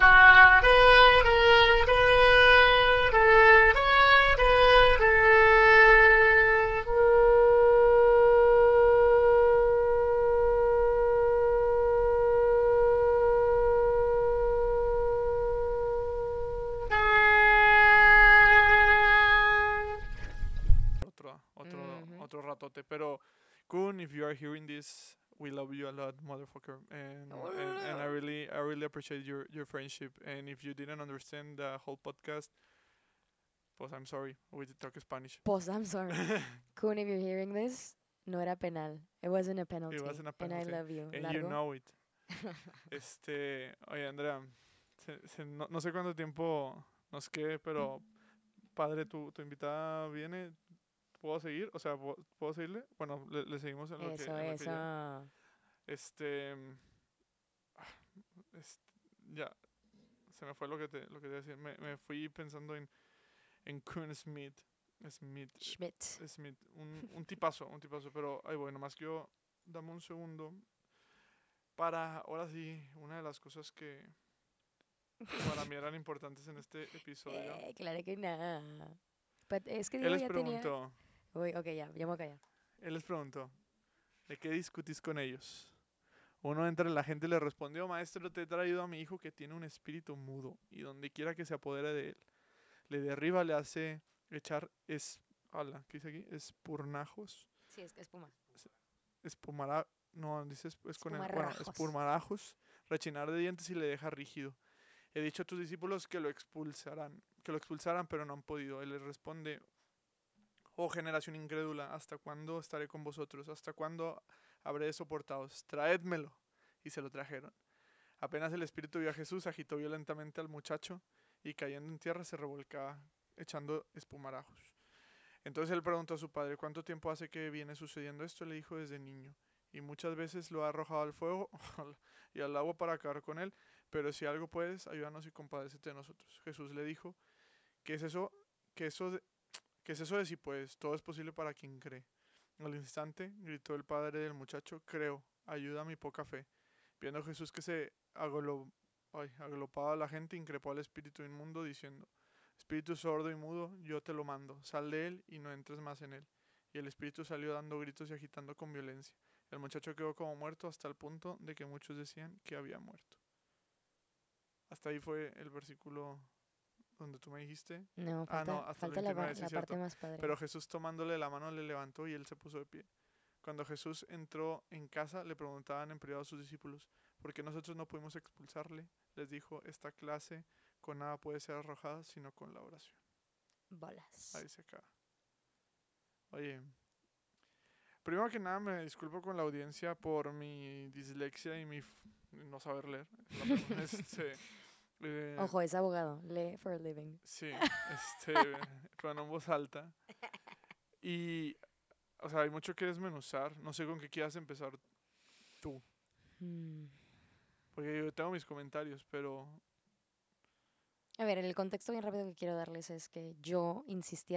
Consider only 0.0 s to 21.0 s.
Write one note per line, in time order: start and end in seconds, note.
0.00 0.62 F#4
0.62 1.24 B4
1.24 1.86 A#4
1.87 3.12 B4
3.12 3.74 A4
3.74 4.37 C#5
4.37 4.99 B4
4.99 6.86 A4
6.86 16.86 A#4
16.90 20.03 G#4